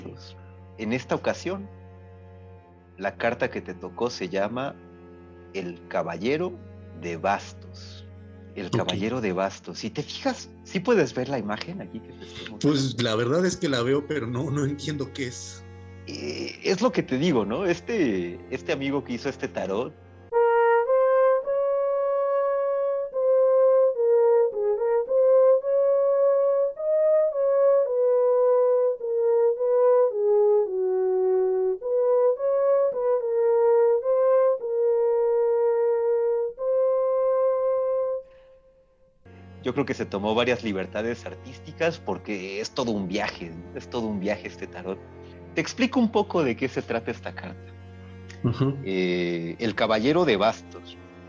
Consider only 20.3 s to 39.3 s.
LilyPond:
\new Staff \with { instrumentName = "horn" } { \time 4/4 \tempo 4 = 107 ais'4 c''4 cis''2~ | cis''4 c''4. ais'4 gis'8 | ais'8 c''4 cis''2 dis''8~ | dis''8 cis''4 b'2 ais'8~ |
ais'8 b'4 gis'4 fis'4.~ | fis'8 b'4 cis''4 b'8 ais'4~ | ais'8 c''4 ais'2~ ais'8~ | ais'4 c''2. | }